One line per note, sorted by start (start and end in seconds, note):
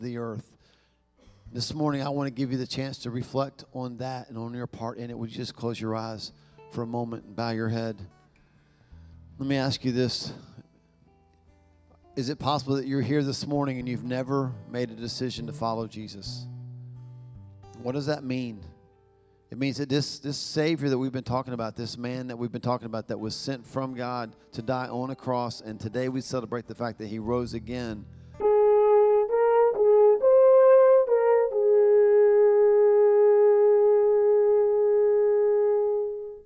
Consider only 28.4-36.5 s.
28.40 29.29 G#4
29.29 29.74 A#4
29.75 30.19 G#4
30.21 31.07 C5
31.07 31.51 A#4
31.51 36.44 G#4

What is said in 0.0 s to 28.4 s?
the earth. This morning, I want to give you the chance to reflect on that and on your part in it. Would you just close your eyes? for a moment and bow your head. Let me ask you this Is it possible that you're here this morning and you've never made a decision to follow Jesus? What does that mean? It means that this, this Savior that we've been talking about, this man that we've been talking about, that was sent from God to die on a cross, and today we celebrate the fact that he rose again.